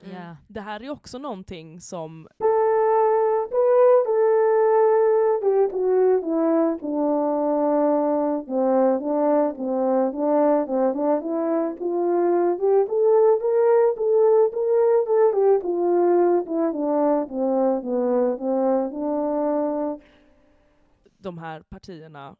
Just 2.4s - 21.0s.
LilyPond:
\new Staff \with { instrumentName = "horn" } { \time 4/4 \tempo 4 = 109 a'2 b'4 a'4~ | a'4. g'8 fis'4 e'4 | d'2. c'4 | d'4 c'4 d'4 c'8 d'8 |
e'4 f'4. g'8 a'4 | ais'4 a'4 ais'4 a'8 g'8 | f'4. e'8 d'4 c'4 | b4 c'4 d'2 | }